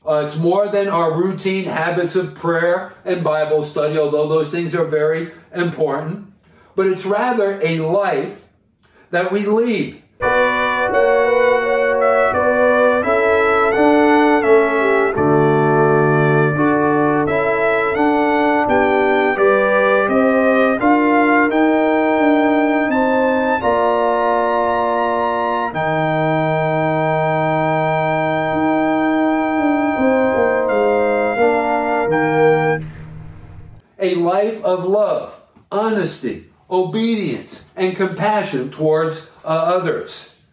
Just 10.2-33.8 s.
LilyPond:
<<
  \new Staff \with { instrumentName = "trumpet" } { \time 4/4 \tempo 4 = 85 d''4 fis''4. e''8 d''4 | e''4 fis''4 e''4 d''4~ | d''2 e''4 fis''4 | g''4 d''4 dis''4 f''4 |
g''2 a''4 ais''4~ | ais''2 g''2~ | g''1~ | g''4 f''2 g''4 | }
  \new Staff \with { instrumentName = "horn" } { \time 4/4 b'4 cis''8 b'8 cis''4 b'4 | a'2~ a'8 g'8 fis'4~ | fis'4 a'2. | g'4 b'4 c''4 ais'4~ |
ais'2 c''4 d''4~ | d''2 ais'2~ | ais'1 | c''2 ais'2 | }
  \new Staff \with { instrumentName = "trombone" } { \time 4/4 fis'1 | e'4 d'4 cis'4 a4~ | a4 fis'4 e'4 d'4~ | d'4 g'2 f'4 |
dis'2. f'4~ | f'2 dis'2~ | dis'1~ | dis'2 d'4 ais4 | }
  \new Staff \with { instrumentName = "tuba" } { \time 4/4 b4 ais2 b4 | cis'4 d'4 a4 d4~ | d4 d'4 cis'4 d'4 | b4 g4 c'4 d'4 |
dis'4 d'4 c'4 ais4~ | ais2 dis2~ | dis2 dis'4. d'8 | c'8 ais8 gis4 ais4 dis4 | }
>>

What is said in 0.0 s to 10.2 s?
Uh, it's more than our routine habits of prayer and Bible study, although those things are very important. But it's rather a life that we lead,